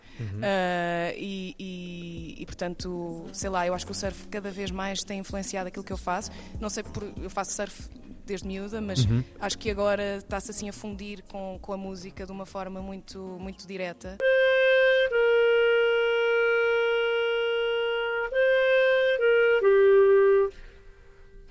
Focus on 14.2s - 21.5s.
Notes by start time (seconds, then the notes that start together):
14.20 C5
15.10 A#4
18.31 C5
19.19 A#4
19.61 G4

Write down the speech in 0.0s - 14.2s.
Uhum. Ah, e, e- e, portanto, sei lá, eu acho que o surf cada vez mais tem influenciado aquilo que eu faço. Não sei por. Eu faço surf desde miúda, mas Uhum. acho que agora está-se assim a fundir com, com a música de uma forma muito, muito direta.